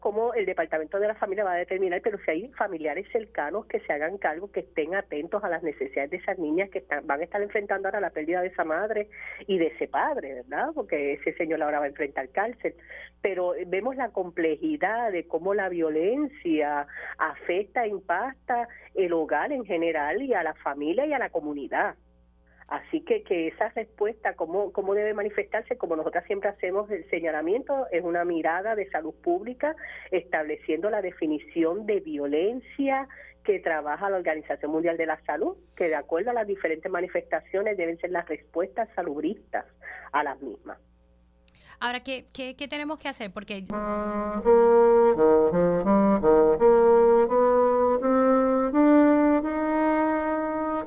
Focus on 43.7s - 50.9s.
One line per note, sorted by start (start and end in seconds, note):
43.70 44.41 G#3
44.44 45.15 A#3
45.15 45.51 D#3
45.51 45.83 F3
45.83 46.19 G3
46.21 46.57 D#3
46.58 47.27 A#3
47.27 47.99 B3
48.00 48.72 C4
48.72 49.42 D4
49.42 50.85 D#4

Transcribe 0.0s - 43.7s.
Cómo el Departamento de la Familia va a determinar, pero si hay familiares cercanos que se hagan cargo, que estén atentos a las necesidades de esas niñas que están, van a estar enfrentando ahora la pérdida de esa madre y de ese padre, ¿verdad? Porque ese señor ahora va a enfrentar cárcel. Pero vemos la complejidad de cómo la violencia afecta, impacta el hogar en general y a la familia y a la comunidad. Así que, que esa respuesta, cómo, cómo debe manifestarse, como nosotras siempre hacemos el señalamiento, es una mirada de salud pública, estableciendo la definición de violencia que trabaja la Organización Mundial de la Salud, que de acuerdo a las diferentes manifestaciones deben ser las respuestas salubristas a las mismas. Ahora, ¿qué, ¿qué, tenemos que hacer? Porque